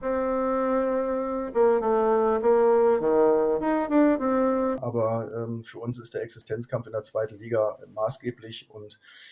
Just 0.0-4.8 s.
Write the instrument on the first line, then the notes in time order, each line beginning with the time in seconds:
bassoon
0.01 C4
1.54 A#3
1.80 A3
2.41 A#3
2.99 D#3
3.60 D#4
3.89 D4
4.18 C4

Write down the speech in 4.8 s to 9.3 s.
Aber ähm, für uns ist der Existenzkampf in der zweiten Liga maßgeblich und